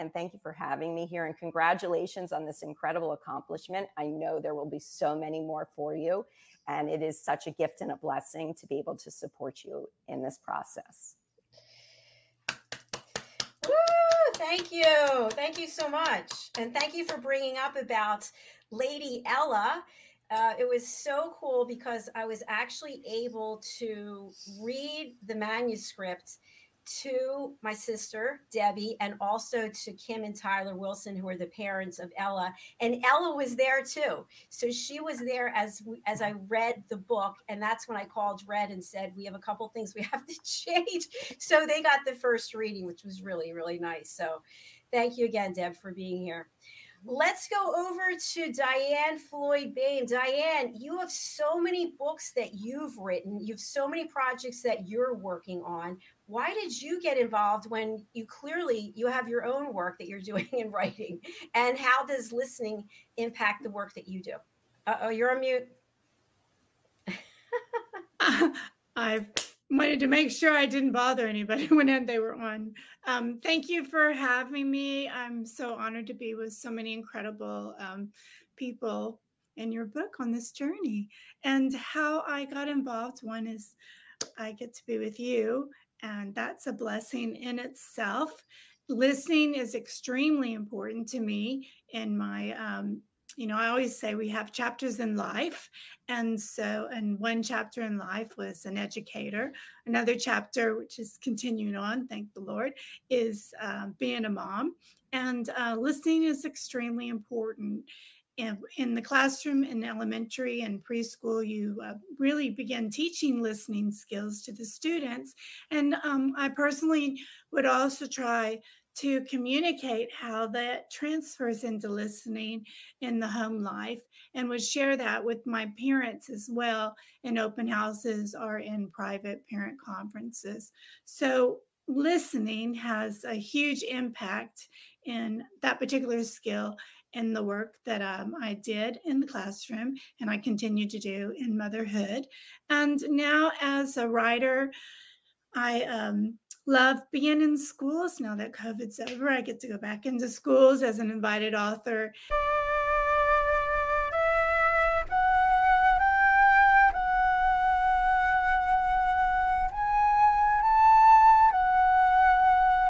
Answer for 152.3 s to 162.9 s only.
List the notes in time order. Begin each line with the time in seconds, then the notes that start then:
152.30 D5
154.11 E5
155.09 F#5
155.99 G5
156.92 F#5
159.71 G#5
160.61 A5
161.51 F#5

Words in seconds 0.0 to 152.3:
And thank you for having me here. And congratulations on this incredible accomplishment. I know there will be so many more for you. And it is such a gift and a blessing to be able to support you in this process. Woo, thank you. Thank you so much. And thank you for bringing up about Lady Ella. Uh, it was so cool because I was actually able to read the manuscript to my sister Debbie and also to Kim and Tyler Wilson who are the parents of Ella. And Ella was there too. So she was there as as I read the book and that's when I called Red and said we have a couple things we have to change. So they got the first reading which was really really nice. So thank you again Deb for being here Let's go over to Diane Floyd Bain. Diane, you have so many books that you've written. You have so many projects that you're working on. Why did you get involved when you clearly you have your own work that you're doing and writing? And how does listening impact the work that you do? Uh oh, you're on mute. I've wanted to make sure I didn't bother anybody when they were on. Um, thank you for having me. I'm so honored to be with so many incredible um, people in your book on this journey. And how I got involved one is I get to be with you, and that's a blessing in itself. Listening is extremely important to me in my um, you know, I always say we have chapters in life. And so, and one chapter in life was an educator. Another chapter, which is continuing on, thank the Lord, is uh, being a mom. And uh, listening is extremely important. In, in the classroom in elementary and preschool, you uh, really begin teaching listening skills to the students. And um, I personally would also try to communicate how that transfers into listening in the home life and would share that with my parents as well in open houses or in private parent conferences. So, listening has a huge impact in that particular skill in the work that um, I did in the classroom and I continue to do in motherhood. And now, as a writer, I um, love being in schools now that COVID's over. I get to go back into schools as an invited author